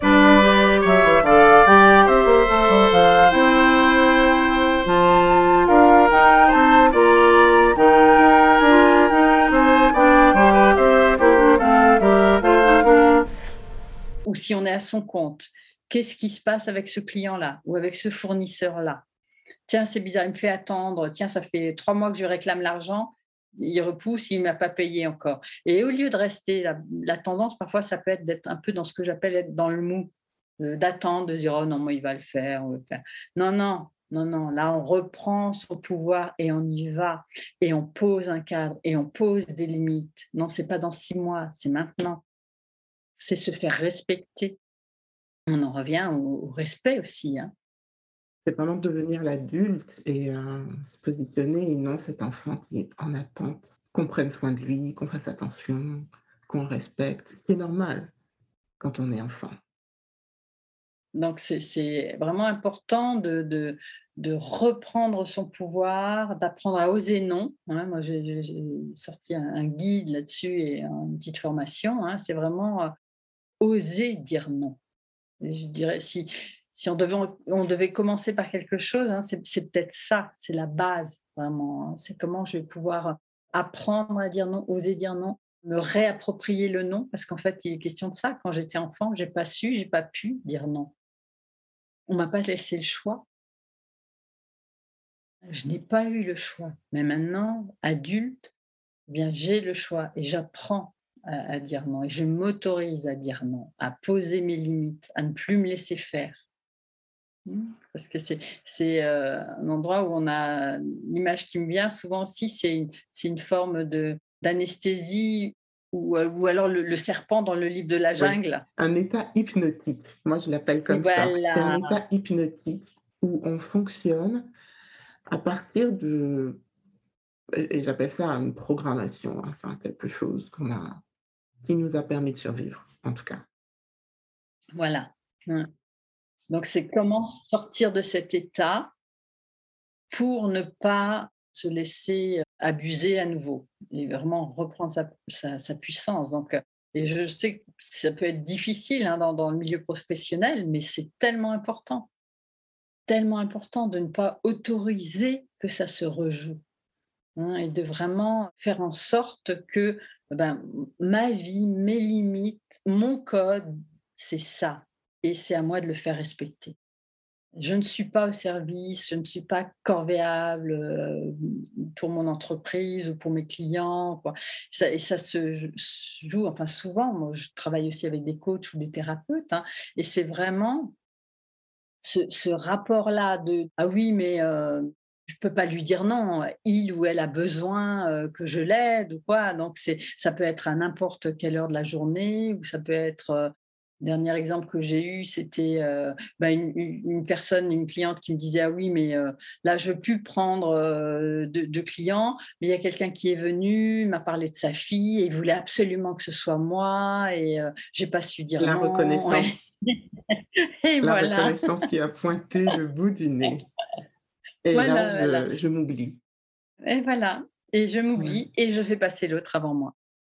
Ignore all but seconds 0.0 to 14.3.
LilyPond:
<<
  \new Staff \with { instrumentName = "flute" } { \time 4/4 \tempo 4 = 145 d''2 e''4 f''4 | g''4 e''2 f''4 | g''2.~ g''8. a''16~ | a''4.~ a''16 f''4 g''4 a''16~ |
a''8. ais''2 g''4~ g''16~ | g''8. gis''4~ gis''16 g''4 gis''4 | g''2 e''4 c''4 | f''4 e''4 f''2 | }
  \new Staff \with { instrumentName = "oboe" } { \time 4/4 b'2 cis''4 d''4~ | d''4 c''2.~ | c''1~ | c''4.~ c''16 ais'2 c''16~ |
c''8. d''2 ais'4~ ais'16~ | ais'2. c''4 | d''4 c''8 b'8 c''4 g'4 | a'4 ais'4 c''4 ais'4 | }
  \new Staff \with { instrumentName = "clarinet" } { \time 4/4 d'4 g'2 a'4 | g'2 a'2 | e'2.~ e'8. f'16~ | f'2~ f'8. dis'4~ dis'16~ |
dis'8. f'2 dis'4~ dis'16~ | dis'4 f'4 dis'2 | d'4 g'2 e'8 d'8 | c'4 g'4 f'8 dis'8 d'4 | }
  \new Staff \with { instrumentName = "bassoon" } { \time 4/4 g2 fis8 e8 d4 | g4 c'8 ais8 a8 g8 f4 | c'2.~ c'8. f16~ | f4.~ f16 d'4 dis'4 c'16~ |
c'8. ais2 dis4 dis'16~ | dis'8. d'4~ d'16 dis'4 c'4 | b4 g4 c'4 ais4 | a4 g4 a4 ais4 | }
>>